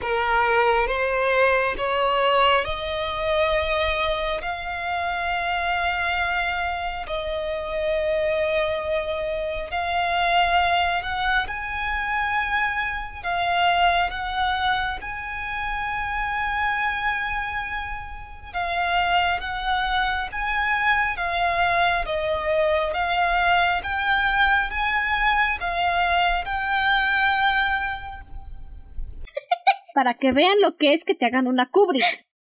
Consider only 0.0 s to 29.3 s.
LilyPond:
\new Staff \with { instrumentName = "violin" } { \time 4/4 \tempo 4 = 68 ais'4 c''4 cis''4 dis''4~ | dis''4 f''2. | dis''2. f''4~ | f''8 fis''8 gis''2 f''4 |
fis''4 gis''2.~ | gis''4 f''4 fis''4 gis''4 | f''4 dis''4 f''4 g''4 | gis''4 f''4 g''2 | }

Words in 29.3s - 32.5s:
Para que vean lo que es que te hagan una Kubrick.